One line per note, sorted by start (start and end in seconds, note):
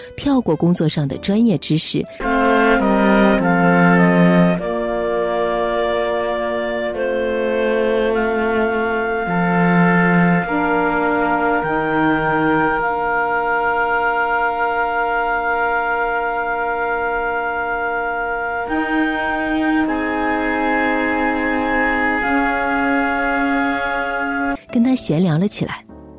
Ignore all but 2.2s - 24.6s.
2.20 2.79 A3
2.20 4.55 C4
2.20 2.79 C5
2.20 2.81 F5
2.79 3.38 G3
2.79 3.38 A#4
2.79 3.39 D#5
3.38 4.56 F3
3.38 4.57 A4
3.38 3.98 F5
3.98 4.57 D#5
4.58 6.93 A#3
4.58 6.94 A#3
4.58 9.28 F4
4.58 6.94 D5
6.93 9.26 A3
6.93 10.46 C4
6.93 8.12 C5
8.13 11.62 F5
9.26 10.44 F3
9.26 10.46 A4
10.44 11.62 A#3
10.44 11.63 D4
10.44 19.87 A#4
11.62 12.78 D#3
11.62 12.81 D#4
11.62 12.80 G5
12.78 18.66 A#3
12.78 18.68 D4
12.78 18.67 F5
18.67 22.20 D#4
18.67 19.85 D#4
18.67 19.85 G5
19.86 22.21 C4
19.86 24.56 G#4
19.86 22.21 G#5
22.21 24.56 C#4
22.21 24.56 F5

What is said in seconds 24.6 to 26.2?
跟他闲聊了起来，